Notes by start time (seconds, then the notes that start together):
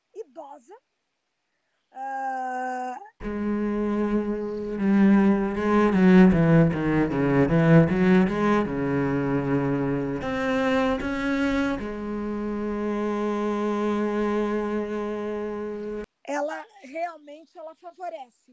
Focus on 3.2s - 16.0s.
3.23 G#3
4.78 G3
5.55 G#3
5.93 F#3
6.32 E3
6.73 D#3
7.10 C#3
7.49 E3
7.89 F#3
8.27 G#3
8.65 C#3
10.21 C4
11.00 C#4
11.79 G#3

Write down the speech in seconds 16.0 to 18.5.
ela realmente ela favorece.